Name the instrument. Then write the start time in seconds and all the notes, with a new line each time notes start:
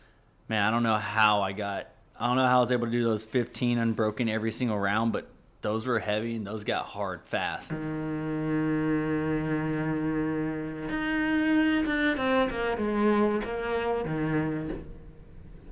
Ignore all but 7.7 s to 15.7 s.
cello
7.70 D#3
10.89 D#4
11.85 D4
12.17 C4
12.50 A#3
12.77 G#3
13.44 A#3
14.05 D#3